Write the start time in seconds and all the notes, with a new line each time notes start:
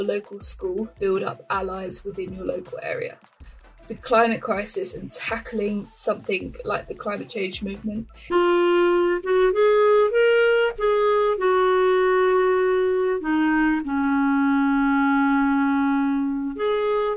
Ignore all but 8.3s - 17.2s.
8.30 F4
9.23 F#4
9.52 G#4
10.10 A#4
10.77 G#4
11.38 F#4
13.20 D#4
13.84 C#4
16.55 G#4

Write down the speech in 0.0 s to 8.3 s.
local school, build up allies within your local area the climate crisis and tackling something like the climate change movement